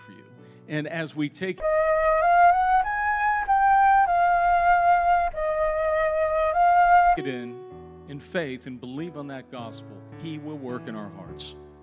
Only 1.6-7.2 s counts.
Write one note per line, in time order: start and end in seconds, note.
1.60 2.21 D#5
2.21 2.51 F5
2.51 2.82 F#5
2.83 3.45 G#5
3.47 4.06 G5
4.06 5.30 F5
5.33 6.53 D#5
6.53 7.15 F5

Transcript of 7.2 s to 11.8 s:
it in, in faith and believe on that gospel, He will work in our hearts.